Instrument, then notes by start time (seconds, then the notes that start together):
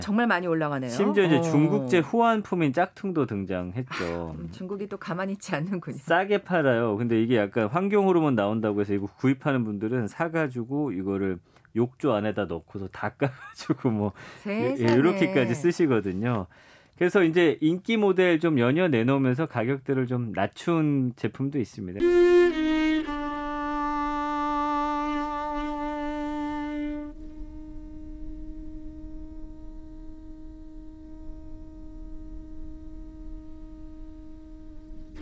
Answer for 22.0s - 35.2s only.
viola
22.00 F4
22.51 D#4
23.05 D4
27.11 D#4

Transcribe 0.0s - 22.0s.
정말 많이 올라가네요. 심지어 이제 어. 중국제 호환품인 짝퉁도 등장했죠. 음, 중국이 또 가만히 있지 않는군요. 싸게 팔아요. 근데 이게 약간 환경 호르몬 나온다고 해서 이거 구입하는 분들은 사가지고 이거를 욕조 안에다 넣고서 닦아가지고 뭐 세상에. 이렇게까지 쓰시거든요. 그래서 이제 인기 모델 좀 연여 내놓으면서 가격들을 좀 낮춘 제품도 있습니다.